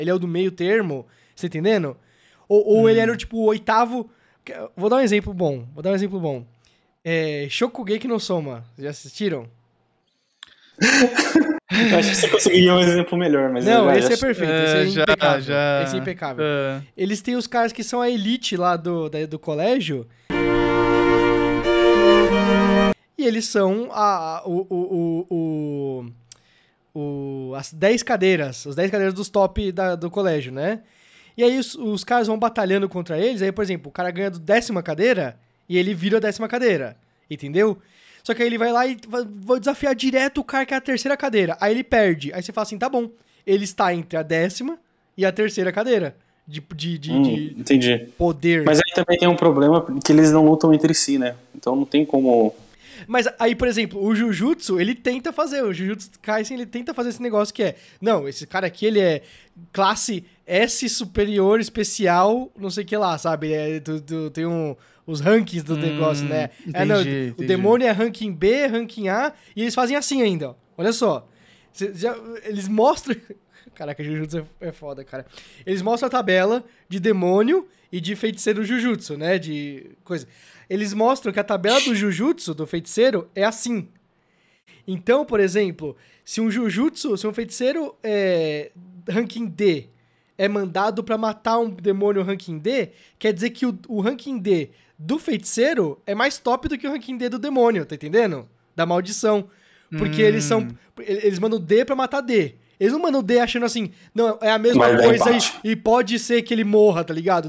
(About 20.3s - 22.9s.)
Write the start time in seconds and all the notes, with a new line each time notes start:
20.30 A#2 D4 F4 A#4
21.63 A#3 F4 A#4 D5
21.93 G#3
22.28 G3 A#3 D#5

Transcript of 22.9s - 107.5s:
e eles são a, a- o, o, o, o, o- as 10 cadeiras, as 10 cadeiras dos top da- do colégio, né? E aí os, os caras vão batalhando contra eles, aí, por exemplo, o cara ganha do décima cadeira e ele vira a décima cadeira, entendeu? Só que aí ele vai lá e vai, vou desafiar direto o cara que é a terceira cadeira. Aí ele perde. Aí você fala assim, tá bom, ele está entre a décima e a terceira cadeira de, de, de, Hum, de entendi. poder. Mas aí também tem um problema que eles não lutam entre si, né? Então não tem como. Mas aí, por exemplo, o Jujutsu, ele tenta fazer, o Jujutsu Kaisen, ele tenta fazer esse negócio que é, não, esse cara aqui, ele é classe S superior especial, não sei o que lá, sabe? É, tu- tu- tem um, os rankings do Hum, negócio, né? é, não, entendi, o entendi. demônio é ranking B, ranking A, e eles fazem assim ainda, ó. Olha só. Cê já- eles mostram... Caraca, Jujutsu é, é foda, cara. Eles mostram a tabela de demônio e de feiticeiro Jujutsu, né? De coisa. Eles mostram que a tabela do Jujutsu, do feiticeiro, é assim. Então, por exemplo, se um Jujutsu, se um feiticeiro é, ranking D é mandado pra matar um demônio ranking D, quer dizer que o, o ranking D do feiticeiro é mais top do que o ranking D do demônio, tá entendendo? Da maldição. Porque eles são. Eles mandam D pra matar D. Eles não mandam D achando assim, não, é a mesma dar coisa e, e pode ser que ele morra, tá ligado?